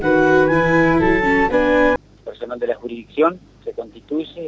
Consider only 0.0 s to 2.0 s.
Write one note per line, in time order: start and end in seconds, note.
0.00 0.50 D#3
0.00 0.51 F#4
0.00 0.99 B4
0.00 0.46 F#5
0.46 0.99 E3
0.46 1.23 E4
0.46 0.96 G#5
0.99 1.48 F#3
0.99 1.49 A4
0.99 1.50 A5
1.23 1.47 C#4
1.48 1.96 B3
1.48 1.96 D4
1.48 1.96 B4
1.48 1.96 G#5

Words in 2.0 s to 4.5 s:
personal de la jurisdicción se constituye,